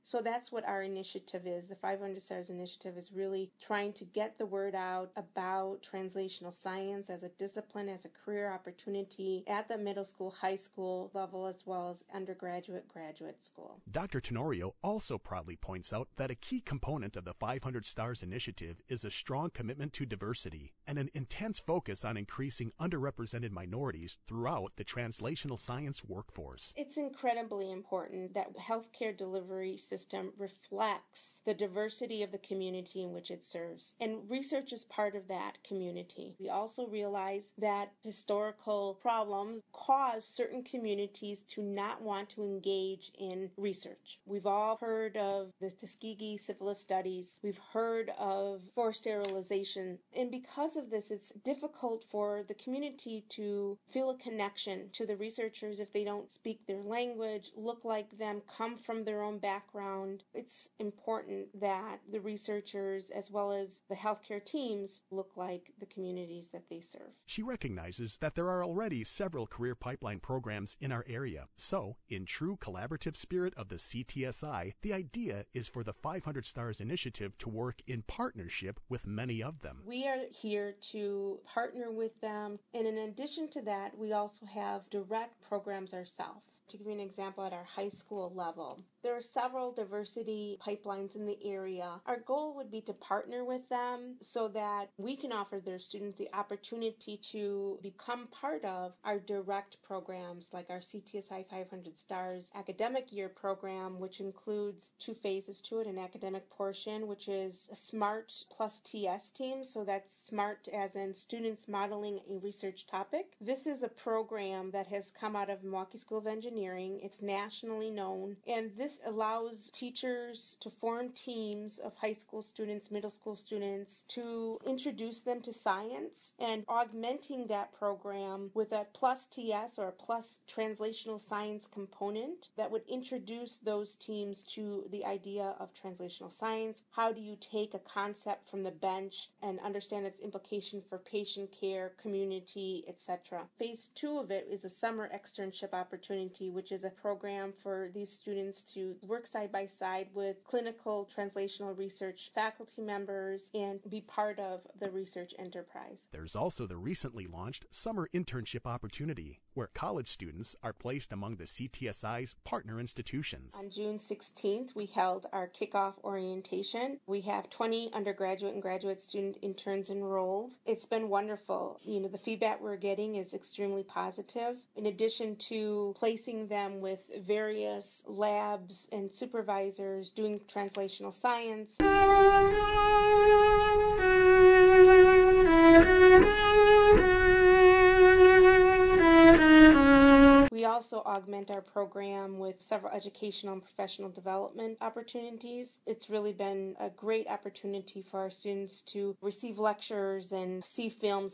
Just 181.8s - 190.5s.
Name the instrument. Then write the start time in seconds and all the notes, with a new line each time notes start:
cello
181.80 G4
182.51 G#4
183.98 F#4
185.45 E4
185.83 F#4
186.22 G#4
186.98 F#4
188.99 E4
189.37 D#4
189.72 C#4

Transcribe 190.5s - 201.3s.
We also augment our program with several educational and professional development opportunities. It's really been a great opportunity for our students to receive lectures and see films